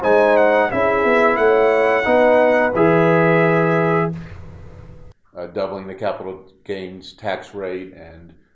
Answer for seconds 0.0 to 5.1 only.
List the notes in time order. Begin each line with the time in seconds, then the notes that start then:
0.00 G#3 D#4 C5 G#5
0.36 F#5
0.70 C#4 E4 G#4 E5
1.04 B3
1.36 A3 C#5 F#5
2.03 B3 D#4 B4
2.74 E3 G#4 E5